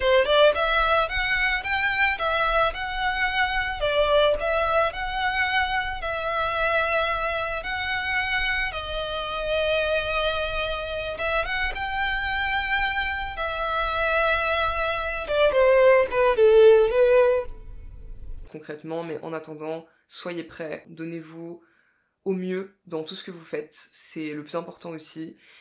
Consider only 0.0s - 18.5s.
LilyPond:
\new Staff \with { instrumentName = "violin" } { \time 4/4 \tempo 4 = 110 c''8 d''8 e''4 fis''4 g''4 | e''4 fis''2 d''4 | e''4 fis''2 e''4~ | e''2 fis''2 |
dis''1~ | dis''8 e''8 fis''8 g''2~ g''8~ | g''8 e''2.~ e''8 | d''8 c''4 b'8 a'4 b'4 | }